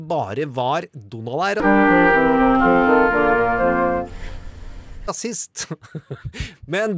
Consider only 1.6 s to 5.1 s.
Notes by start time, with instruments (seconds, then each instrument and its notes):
1.60 bassoon G3, clarinet D4, oboe G4, flute A#4
1.88 bassoon F3
2.12 bassoon E3, clarinet C4
2.37 bassoon C3
2.58 bassoon F3, oboe F4, flute A4
2.85 bassoon D#3
3.09 bassoon D3, clarinet A#3, flute A#4
3.35 bassoon A#2
3.58 bassoon F2, flute C5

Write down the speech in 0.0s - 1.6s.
bare var Donald er